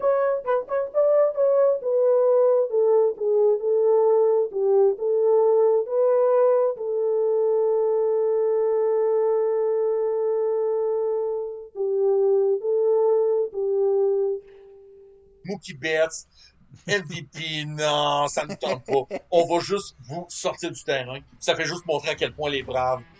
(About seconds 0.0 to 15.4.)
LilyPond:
\new Staff \with { instrumentName = "horn" } { \time 4/4 \tempo 4 = 133 cis''4 b'8 cis''8 d''4 cis''4 | b'2 a'4 gis'4 | a'2 g'4 a'4~ | a'4 b'2 a'4~ |
a'1~ | a'1~ | a'2 g'2 | a'2 g'2 | }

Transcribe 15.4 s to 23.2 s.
Mookie Betts, MVP, non, ça nous tente pas. On va juste vous sortir du terrain. Ça fait juste montrer à quel point les Braves